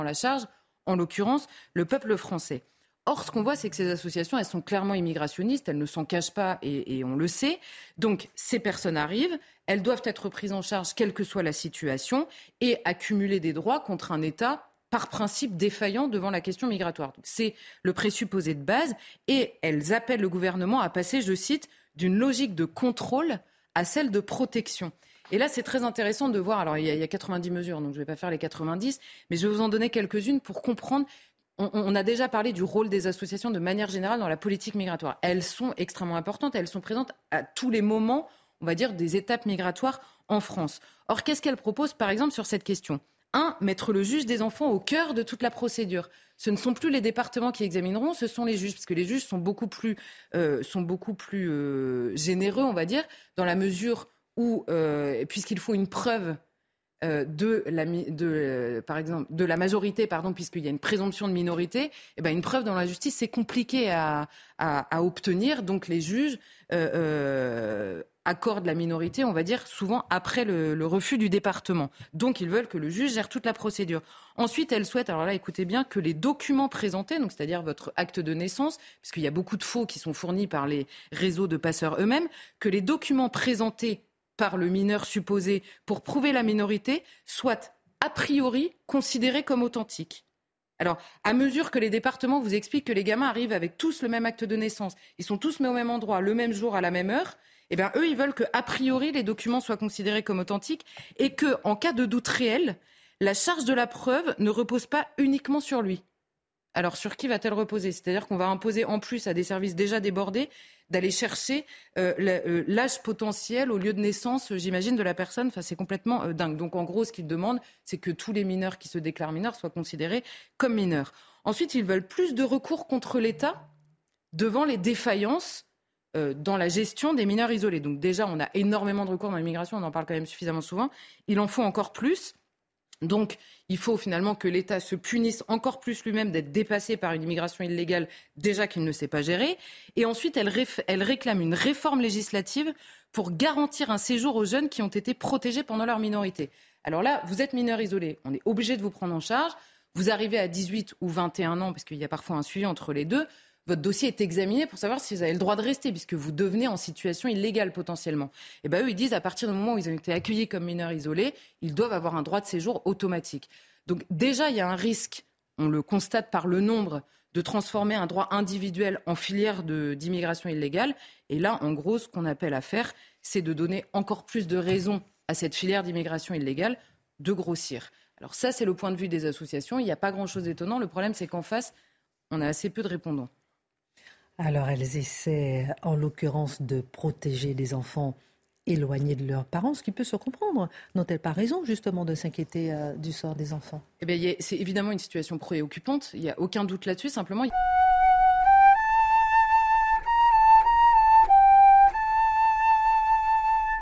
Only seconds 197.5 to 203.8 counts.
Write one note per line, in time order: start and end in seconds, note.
197.50 198.44 F#5
198.44 198.74 G5
198.74 200.00 A5
200.05 200.31 A#5
200.31 200.63 A5
200.63 200.94 A#5
200.94 201.26 A5
201.27 201.90 G5
201.92 203.81 A5